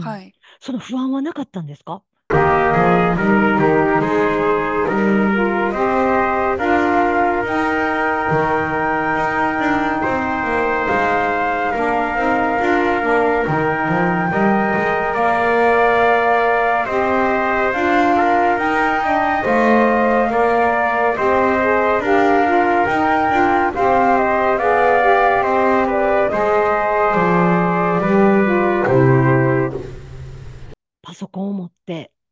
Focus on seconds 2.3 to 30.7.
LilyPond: <<
  \new Staff \with { instrumentName = "flute" } { \time 4/4 \tempo 4 = 70 dis''4 ais'4 c''4 ais'4 | dis''4 f''4 g''2~ | g''2 f''2~ | f''4 g''2 f''4~ |
f''4 dis''4 f''4 g''4 | f''2 dis''4 f''4 | g''4 f''8 dis''8 f''4 dis''8 d''8 | dis''4 d''2 c''4 | }
  \new Staff \with { instrumentName = "trumpet" } { \time 4/4 g'8 gis'8 ais'8 g'8 gis'4 ais'4 | c''4 ais'2.~ | ais'4 c''2 ais'4~ | ais'2 dis''4 d''4~ |
d''4 c''4. ais'4 dis''8~ | dis''4 d''4 c''4 ais'4~ | ais'4 c''4 d''4 c''8 b'8 | c''2 b'4 g'4 | }
  \new Staff \with { instrumentName = "saxophone" } { \time 4/4 ais4 dis'2~ dis'8 f'8 | g'4 f'4 dis'2~ | dis'2. d'8 dis'8 | f'8 d'8 dis'4 ais'2~ |
ais'4 g'4 f'4 dis'8 d'8 | c''4 ais'4 g'8 gis'8 g'8 f'8 | dis'8 f'8 g'4 gis'8 g'4. | gis'2 g'8 f'8 e'4 | }
  \new Staff \with { instrumentName = "double bass" } { \time 4/4 dis8 f8 g8 dis8 gis4 g4 | c'4 d'4 dis'4 dis4 | dis'8 d'8 c'8 ais8 gis4 ais8 c'8 | d'8 ais8 dis8 f8 g8 gis8 ais4~ |
ais4 c'4 d'4 dis'4 | a4 ais4 c'4 d'4 | dis'8 d'8 c'4 b4 c'4 | gis4 f4 g4 c4 | }
>>